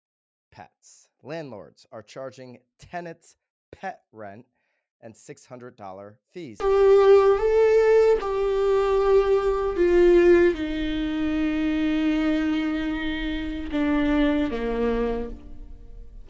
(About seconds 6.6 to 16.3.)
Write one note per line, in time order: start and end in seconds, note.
6.60 7.39 G4
7.39 8.18 A4
8.20 9.76 G4
9.76 10.54 F4
10.54 13.70 D#4
13.71 14.50 D4
14.50 15.29 A#3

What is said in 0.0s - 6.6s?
pets. Landlords are charging tenants pet rent and $600 fees.